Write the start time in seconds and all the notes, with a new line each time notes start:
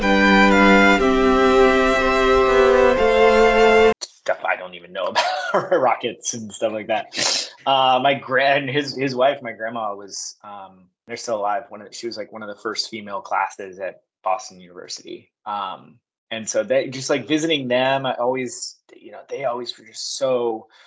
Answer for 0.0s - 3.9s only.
0.00 G3 D4 B4 G5
0.51 F5
0.98 C4 G4 E5
1.95 G4 C5
2.47 B3
2.96 A3 A4 F5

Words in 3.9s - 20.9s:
stuff I don't even know about rockets and stuff like that. Uh my grand his his wife my grandma was um they're still alive. One of she was like one of the first female classes at Boston University. Um, and so they just like visiting them. I always, you know, they always were just so,